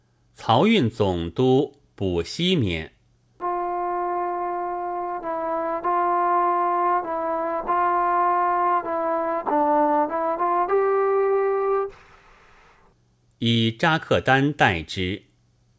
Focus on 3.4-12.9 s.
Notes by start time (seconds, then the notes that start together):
3.40 F4
5.22 E4
5.83 F4
7.03 E4
7.67 F4
8.84 E4
9.49 D4
10.08 E4
10.38 F4
10.68 G4